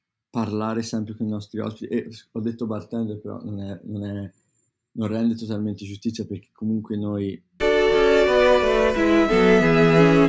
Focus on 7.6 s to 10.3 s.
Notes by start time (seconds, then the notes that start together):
7.60 D4 F#4 A4 D5
7.94 C#4
8.26 B3 B4
8.61 A3
8.95 G#3 E4 E5
9.28 F#3 B3 A4
9.61 E3 G#4
9.97 C#4